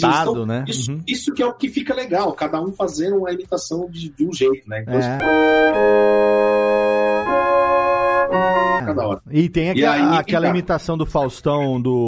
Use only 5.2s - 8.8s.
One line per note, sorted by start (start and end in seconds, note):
5.20 5.72 D#4
5.20 7.25 D#4
5.20 5.71 A#4
5.20 5.71 G5
5.71 7.26 G#3
5.71 7.25 C5
5.71 8.28 G#5
7.25 8.30 C#4
7.25 8.27 F4
7.25 8.80 C#5
8.31 8.80 F#3
8.31 8.54 F#4
8.31 8.80 A#5
8.54 8.80 F4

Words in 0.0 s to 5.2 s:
cantado, Então, né? Isso, Uhum. isso que é o que fica legal, cada um fazendo uma imitação de, de um jeito, né? Então É.